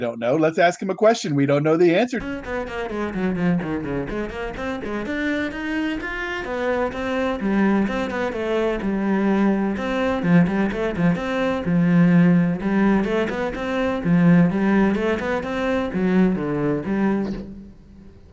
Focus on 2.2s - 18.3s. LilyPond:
\new Staff \with { instrumentName = "cello" } { \time 4/4 \tempo 4 = 127 cis'8 b8 ais8 gis8 fis8 f8 dis8 cis8 | gis8 ais8 c'8 gis8 d'4 dis'4 | f'4 b4 c'4 g4 | c'8 b8 a4 g2 |
c'4 f8 g8 a8 f8 c'4 | f2 g4 a8 b8 | c'4 f4 g4 a8 b8 | c'4 fis4 d4 g4 | }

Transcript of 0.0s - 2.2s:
don't know, let's ask him a question we don't know the answer